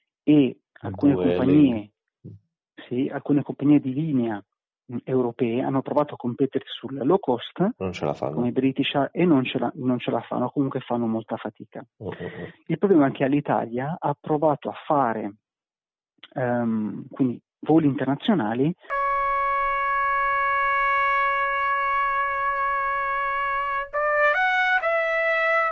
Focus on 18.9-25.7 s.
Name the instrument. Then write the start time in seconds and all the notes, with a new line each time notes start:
trumpet
18.90 C#5
23.93 D5
24.34 F#5
24.81 E5